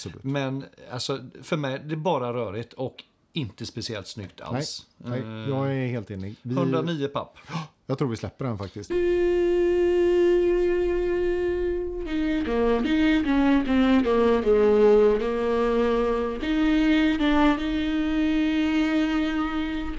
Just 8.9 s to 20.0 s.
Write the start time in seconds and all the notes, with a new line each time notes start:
8.90 F4
12.06 D#4
12.46 A#3
12.85 D#4
13.25 C#4
13.66 C4
14.05 A#3
14.43 G#3
15.21 A#3
16.41 D#4
17.19 D4
17.57 D#4